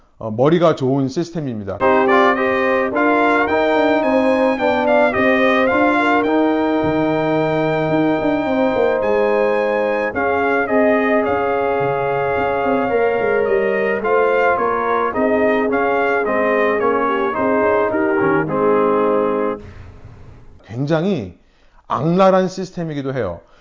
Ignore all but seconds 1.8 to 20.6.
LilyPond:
<<
  \new Staff \with { instrumentName = "trumpet" } { \time 4/4 \tempo 4 = 108 c''8 d''8 dis''4 f''4 g''4 | gis''4 g''8 f''8 dis''4 f''4 | g''1~ | g''4 gis''2 f''4 |
dis''4 f''2.~ | f''4 dis''4 f''4 cis''4 | dis''4 f''4 dis''4 cis''4 | c''4 ais'4 gis'2 | }
  \new Staff \with { instrumentName = "horn" } { \time 4/4 g'4 c''4 ais'2 | c''4 d''4 c''4. ais'8~ | ais'1 | c''2. gis'4 |
dis''4 cis''2.~ | cis''2 c''4 ais'4 | gis'2.~ gis'8 g'8 | gis'4 g'4 dis'2 | }
  \new Staff \with { instrumentName = "trombone" } { \time 4/4 dis'8 f'8 g'4 f'4 dis'4~ | dis'4 d'4 g'4 f'4 | dis'1~ | dis'2. cis'4 |
gis'1 | ais'2 f'2 | dis'4 cis'4 c'4 cis'4 | dis'4. cis'8 c'2 | }
  \new Staff \with { instrumentName = "tuba" } { \time 4/4 c'2 d'4 dis'8 d'8 | c'4 b4 c'4 d'4 | dis'4 dis2 dis'8 d'8 | c'8 ais8 gis2 cis'4 |
c'4 cis'4 cis4 cis'8 c'8 | ais8 gis8 g4 a4 ais4 | c'4 cis'4 gis4 ais4 | c'8 cis'8 dis'8 dis8 gis2 | }
>>